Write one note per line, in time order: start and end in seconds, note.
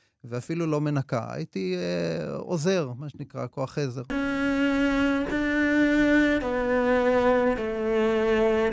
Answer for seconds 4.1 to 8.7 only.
4.10 5.25 C#4
5.30 6.41 D4
6.41 7.57 B3
7.57 8.72 A3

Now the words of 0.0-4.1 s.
ואפילו לא מנקה. הייתי אה, עוזר, מה שנקרא, כוח עזר.